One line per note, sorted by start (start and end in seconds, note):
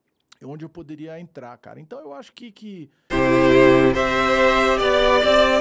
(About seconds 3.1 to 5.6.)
3.10 3.95 C3
3.10 3.94 E4
3.10 3.93 G4
3.10 3.93 C5
3.93 4.80 C4
3.93 5.61 G4
3.93 4.77 C5
3.93 4.78 E5
4.77 5.23 B3
4.77 5.61 D5
5.23 5.61 C4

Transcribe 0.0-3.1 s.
onde eu poderia entrar, cara. Então eu acho que, que